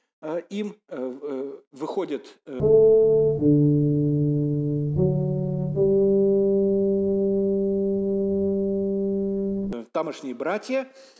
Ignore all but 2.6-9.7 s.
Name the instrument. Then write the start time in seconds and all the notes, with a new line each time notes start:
tuba
2.60 A3
3.38 D3
4.96 F#3
5.75 G3